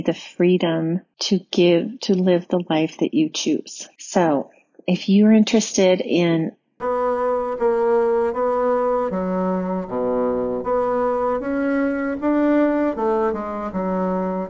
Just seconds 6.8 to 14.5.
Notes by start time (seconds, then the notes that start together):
6.80 B3
7.59 A#3
8.33 B3
9.10 F#3
9.87 B2
10.63 B3
11.40 C#4
12.20 D4
12.95 A3
13.32 G#3
13.72 F#3